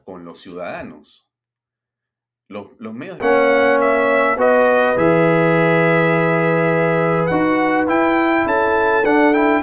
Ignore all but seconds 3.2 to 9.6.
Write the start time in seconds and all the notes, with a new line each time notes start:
3.20 A#3 C#4 C#5 F#5
3.80 E5
4.36 B3 F#4 B4 D#5
4.96 E3 G#4 E5
7.26 D#4 F#4 F#5
7.87 E4 G5
8.45 C#4 A4 A5
9.04 D4 F#5
9.33 E4 G5